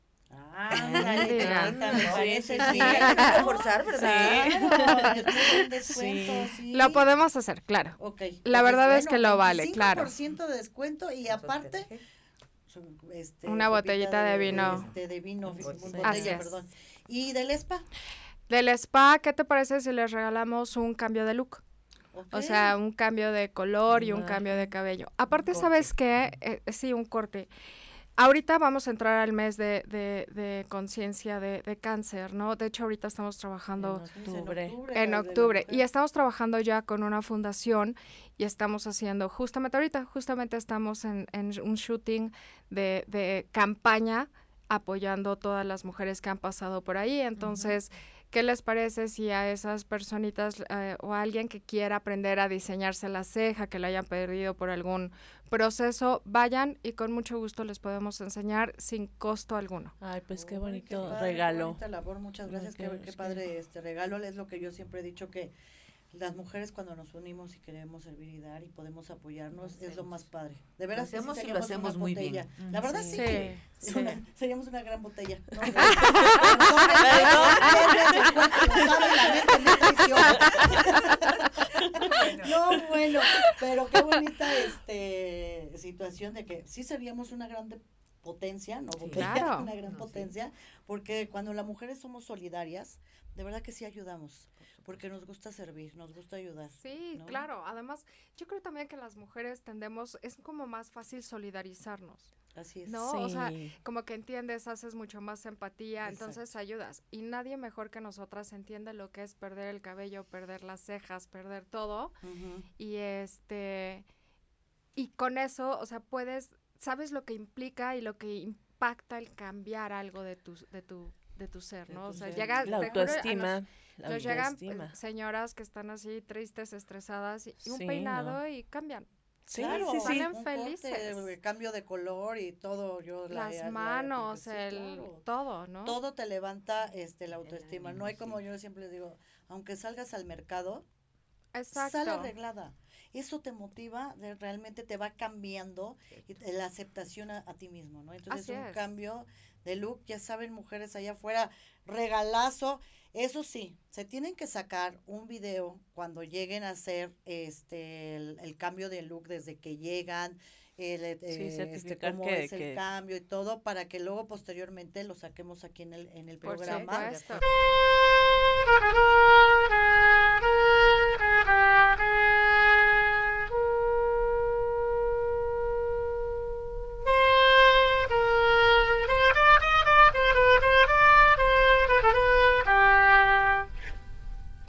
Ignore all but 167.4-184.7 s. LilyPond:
\new Staff \with { instrumentName = "oboe" } { \time 4/4 \tempo 4 = 118 c''2~ c''8 ais'16 gis'16 ais'4~ | ais'8 gis'4. ais'4. gis'8 | g'4 gis'2. | ais'1~ |
ais'2. c''4~ | c''4 ais'2 c''8 d''8 | dis''8 d''8 c''8 b'8 c''8 d''4 c''8~ | c''8 b'16 a'16 b'4 g'2 | }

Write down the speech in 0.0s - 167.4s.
Ah, me parece Sí, bien. hay que forzar, ¿verdad? Claro, sí. Lo podemos hacer, claro. Ok. La verdad es que lo vale, 25% claro. de descuento y aparte este, Una botellita de vino. este, de vino, botella, Así es. perdón. Y del spa. Del spa, ¿qué te parece si les regalamos un cambio de look? Ok. O sea, un cambio de color y un Ah. cambio de cabello. Aparte, Un ¿sabes qué? Eh, sí, un corte. Ahorita vamos a entrar al mes de, de, de conciencia de, de cáncer, ¿no? De hecho, ahorita estamos trabajando Sí, octubre. en octubre y estamos trabajando ya con una fundación y estamos haciendo justamente ahorita, justamente estamos en, en un shooting de, de campaña apoyando todas las mujeres que han pasado por ahí. Entonces, ¿qué les parece si a esas personitas eh, o a alguien que quiera aprender a diseñarse la ceja, que la hayan perdido por algún proceso, vayan y con mucho gusto les podemos enseñar sin costo alguno? Ay, pues qué Uy, bonito padre, qué regalo. bonita labor, muchas Ay, gracias, qué- qué, qué padre este regalo, es lo que yo siempre he dicho que las mujeres cuando nos unimos y queremos servir y dar y podemos apoyarnos es lo más padre. De veras, sí hacemos y lo hacemos muy botella. bien. La verdad sí, Sí. que Sí. una- seríamos una gran botella. ¿no? No, bueno, pero qué bonita este situación de que sí seríamos una gran de- potencia, no botella, Claro. una gran No, sí. potencia, porque cuando las mujeres somos solidarias, de verdad que sí ayudamos, porque nos gusta servir, nos gusta ayudar. Sí, ¿no? claro. Además, yo creo también que las mujeres tendemos, es como más fácil solidarizarnos, Así es. ¿no? O sea, Sí. como que entiendes, haces mucho más empatía, entonces ayudas. Y nadie mejor que nosotras entiende lo que es perder el cabello, perder las cejas, perder todo. Y este, y con eso, o sea, puedes, sabes lo que implica y lo que impacta el cambiar algo de tu, de tu de tu ser, ¿no? O sea, llega La juro, autoestima, nos- la nos llegan autoestima. señoras que están así tristes, estresadas y, un Sí, peinado no. y cambian. Sí, Claro, sí, sí. Salen un felices. corte, cambio de color y todo, yo la- Las la- la- manos, sí, el claro. todo, ¿no? Todo te levanta este la autoestima. no hay como yo siempre les digo, aunque salgas al mercado, Exacto. sale arreglada. Eso te motiva, de- realmente te va cambiando y te- la aceptación a, a ti mismo, ¿no? Entonces Así un es. cambio de look, ya saben, mujeres allá afuera, regalazo. Eso sí, se tienen que sacar un video cuando lleguen a hacer este el, el cambio de look desde que llegan, el, eh, este, certificar cómo que- es el que- cambio y todo, para que luego posteriormente lo saquemos aquí en el, en el Por programa.